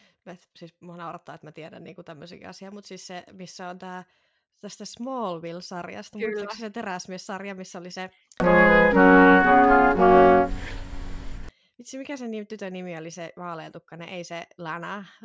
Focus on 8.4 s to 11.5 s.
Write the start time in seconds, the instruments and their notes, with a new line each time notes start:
8.40 bassoon F3, clarinet G#3, oboe G#4, flute C#5
8.67 flute B4
8.91 bassoon F#3, clarinet C#4, oboe F#4, flute A#4
9.42 bassoon C#3, clarinet B3, flute G#4
9.68 oboe F4
9.94 bassoon F#2, clarinet A#3, oboe C#4, flute F#4